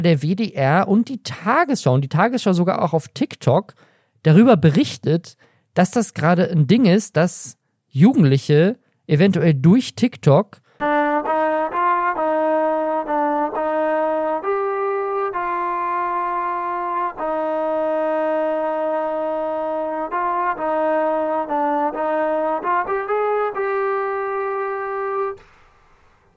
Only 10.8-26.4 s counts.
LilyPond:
\new Staff \with { instrumentName = "trombone" } { \time 4/4 \tempo 4 = 132 d'4 dis'4 f'4 dis'4~ | dis'4 d'4 dis'2 | g'2 f'2~ | f'2 dis'2~ |
dis'1~ | dis'8 f'4 dis'2 d'8~ | d'8 dis'4. f'8 g'8 gis'4 | g'1 | }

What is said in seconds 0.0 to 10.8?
der WDR und die Tagesschau, und die Tagesschau sogar auch auf TikTok, darüber berichtet, dass das gerade ein Ding ist, dass Jugendliche eventuell durch TikTok